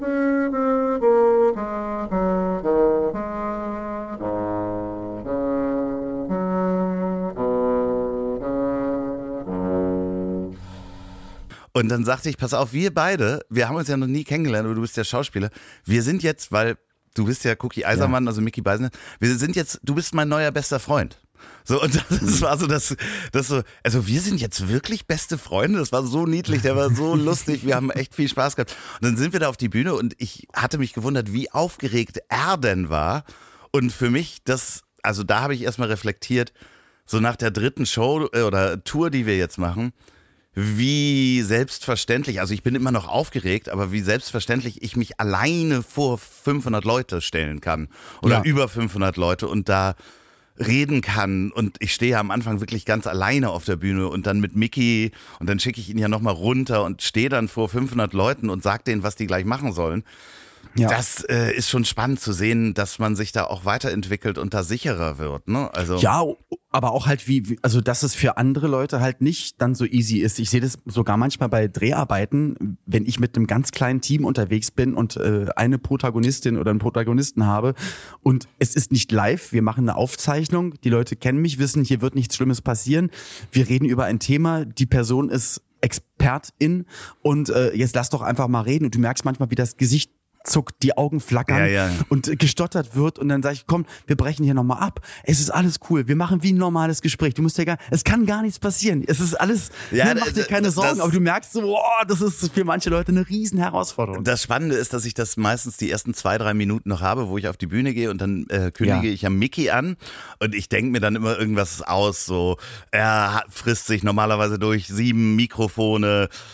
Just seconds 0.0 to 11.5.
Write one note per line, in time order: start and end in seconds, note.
0.00 0.50 C#4
0.50 1.00 C4
1.00 1.53 A#3
1.55 2.07 G#3
2.10 2.62 F#3
2.62 3.12 D#3
3.12 4.18 G#3
4.19 5.23 G#2
5.23 6.28 C#3
6.28 7.33 F#3
7.34 8.39 B2
8.39 9.44 C#3
9.45 10.50 F#2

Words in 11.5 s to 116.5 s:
Und dann sagte ich, pass auf, wir beide, wir haben uns ja noch nie kennengelernt, aber du bist ja Schauspieler. Wir sind jetzt, weil du bist ja Cookie Eisermann, also Mickey Beisner, wir sind jetzt, du bist mein neuer bester Freund. So, und das war so das, das so, also wir sind jetzt wirklich beste Freunde. Das war so niedlich, der war so lustig. Wir haben echt viel Spaß gehabt. Und dann sind wir da auf die Bühne und ich hatte mich gewundert, wie aufgeregt er denn war. Und für mich, das, also da habe ich erstmal reflektiert, so nach der dritten Show äh, oder Tour, die wir jetzt machen, wie selbstverständlich, also ich bin immer noch aufgeregt, aber wie selbstverständlich ich mich alleine vor 500 Leute stellen kann oder Ja. über 500 Leute und da reden kann und ich stehe am Anfang wirklich ganz alleine auf der Bühne und dann mit Mickey und dann schicke ich ihn ja nochmal runter und stehe dann vor 500 Leuten und sag denen, was die gleich machen sollen. Ja. Das äh, ist schon spannend zu sehen, dass man sich da auch weiterentwickelt und da sicherer wird. Ne? Also ja, aber auch halt wie, wie- also dass es für andere Leute halt nicht dann so easy ist. Ich sehe das sogar manchmal bei Dreharbeiten, wenn ich mit einem ganz kleinen Team unterwegs bin und äh, eine Protagonistin oder einen Protagonisten habe und es ist nicht live, wir machen eine Aufzeichnung, die Leute kennen mich, wissen, hier wird nichts Schlimmes passieren. Wir reden über ein Thema, die Person ist Expertin und äh, jetzt lass doch einfach mal reden und du merkst manchmal, wie das Gesicht zuckt, die Augen flackern Ja, ja. und gestottert wird und dann sage ich, komm, wir brechen hier nochmal ab. Es ist alles cool. Wir machen wie ein normales Gespräch. Du musst ja gar, es kann gar nichts passieren. Es ist alles, Ja, ja, mach dir keine Sorgen, das- aber du merkst so, boah, das ist für manche Leute eine riesen Herausforderung. Das Spannende ist, dass ich das meistens die ersten zwei, drei Minuten noch habe, wo ich auf die Bühne gehe und dann äh, kündige Ja. ich ja Mickey an und ich denke mir dann immer irgendwas aus, so er frisst sich normalerweise durch sieben Mikrofone.